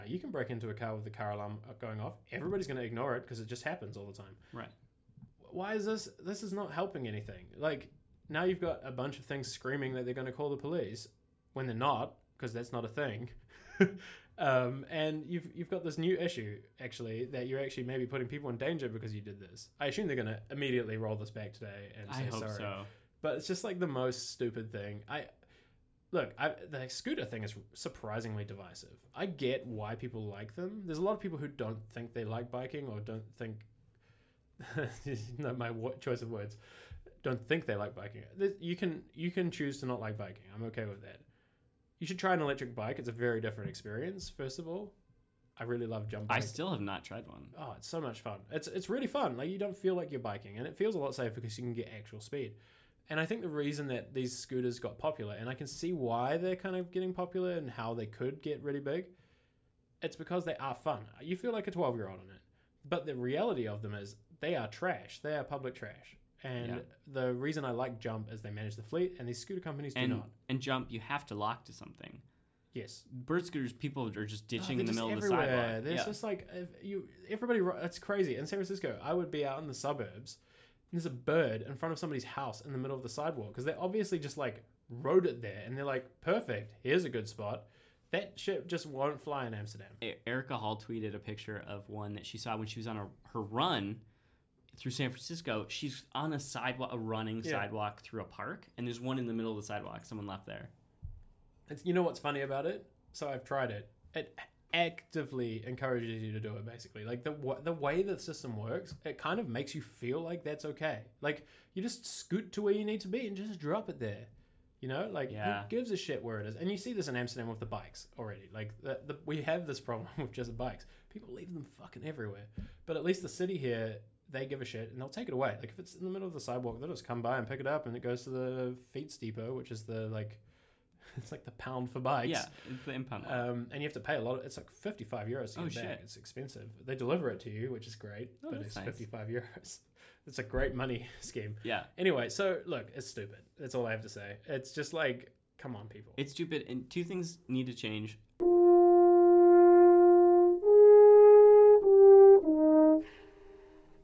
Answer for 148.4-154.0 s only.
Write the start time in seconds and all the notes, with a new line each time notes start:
148.40 F4
150.62 G#4
151.82 G4
152.42 D#4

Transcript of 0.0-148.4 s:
You can break into a car with the car alarm going off. Everybody's going to ignore it because it just happens all the time. Right. Why is this? This is not helping anything. Like now you've got a bunch of things screaming that they're going to call the police when they're not because that's not a thing. um, and you've you've got this new issue actually that you're actually maybe putting people in danger because you did this. I assume they're going to immediately roll this back today and I say hope sorry so. But it's just like the most stupid thing. I look, I, the scooter thing is surprisingly divisive. I get why people like them. There's a lot of people who don't think they like biking or don't think. no, my choice of words. Don't think they like biking. You can you can choose to not like biking. I'm okay with that. You should try an electric bike. It's a very different experience. First of all, I really love jumping. I still have not tried one. Oh, it's so much fun. It's it's really fun. Like you don't feel like you're biking, and it feels a lot safer because you can get actual speed. And I think the reason that these scooters got popular, and I can see why they're kind of getting popular and how they could get really big, it's because they are fun. You feel like a 12 year old on it. But the reality of them is they are trash. They are public trash. And Yeah. the reason I like Jump is they manage the fleet, and these scooter companies do And not. and jump, you have to lock to something. Yes. Bird scooters, people are just Oh, ditching they're in the middle everywhere. of the sidewalk. There's yeah. just like if you everybody. It's crazy in San Francisco. I would be out in the suburbs. And there's a bird in front of somebody's house in the middle of the sidewalk because they obviously just like wrote it there and they're like, perfect. Here's a good spot. That shit just won't fly in Amsterdam. E- Erika Hall tweeted a picture of one that she saw when she was on a, her run through San Francisco. She's on a sidewalk, a running Yeah. sidewalk through a park, and there's one in the middle of the sidewalk. Someone left there. It's, you know what's funny about it? So I've tried it. It actively encourages you to do it. Basically, like the wa- the way the system works, it kind of makes you feel like that's okay. Like you just scoot to where you need to be and just drop it there. You know, like Yeah. who gives a shit where it is? And you see this in Amsterdam with the bikes already. Like the, the, we have this problem with just the bikes. People leave them fucking everywhere. But at least the city here, they give a shit and they'll take it away. Like if it's in the middle of the sidewalk, they'll just come by and pick it up and it goes to the Fietsdepot, which is the like, it's like the pound for bikes. Yeah, it's the impound. Um, and you have to pay a lot. Of, it's like fifty-five euros to Oh, get back. shit. It's expensive. They deliver it to you, which is great, Oh, but it's nice. fifty-five euros. It's a great money scheme. yeah, Anyway, so look, it's stupid. That's all I have to say. It's just like, come on, people. it's stupid. And two things need to change.